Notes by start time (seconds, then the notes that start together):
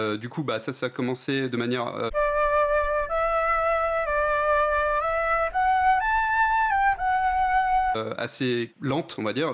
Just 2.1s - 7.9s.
2.13 D5
3.09 E5
4.06 D5
5.00 E5
5.52 F#5
6.00 A5
6.71 G5
6.97 F#5